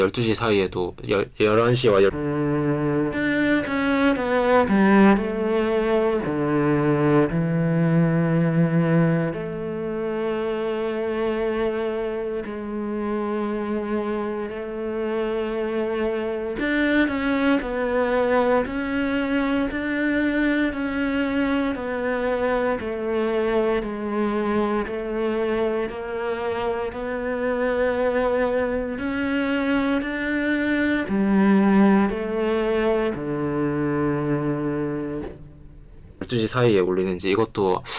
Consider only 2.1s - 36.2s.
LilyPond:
\new Staff \with { instrumentName = "cello" } { \time 4/4 \tempo 4 = 58 d4 d'8 cis'8 b8 g8 a4 | d4 e2 a4~ | a2 gis2 | a2 d'8 cis'8 b4 |
cis'4 d'4 cis'4 b4 | a4 gis4 a4 ais4 | b2 cis'4 d'4 | g4 a4 d2 | }